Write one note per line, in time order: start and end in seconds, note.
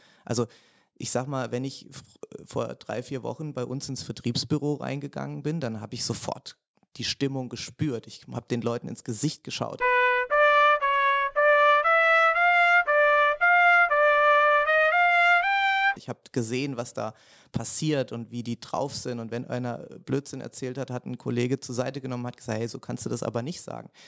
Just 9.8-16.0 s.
9.80 10.28 B4
10.30 10.80 D5
10.80 11.31 C#5
11.35 11.83 D5
11.83 12.34 E5
12.34 12.85 F5
12.86 13.37 D5
13.40 13.89 F5
13.89 14.66 D5
14.66 14.91 D#5
14.91 15.42 F5
15.42 15.93 G5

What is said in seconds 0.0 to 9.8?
Also ich sag mal, wenn ich vor drei, vier Wochen bei uns ins Vertriebsbüro reingegangen bin, dann habe ich sofort die Stimmung gespürt. Ich habe den Leuten ins Gesicht geschaut.